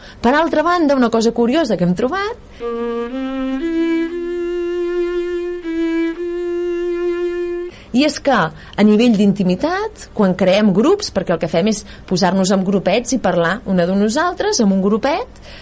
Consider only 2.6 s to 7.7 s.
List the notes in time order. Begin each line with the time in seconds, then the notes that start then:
2.60 A#3
3.10 C4
3.60 E4
4.09 F4
5.63 E4
6.16 F4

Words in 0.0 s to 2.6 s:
Per altra banda, una cosa curiosa que hem trobat,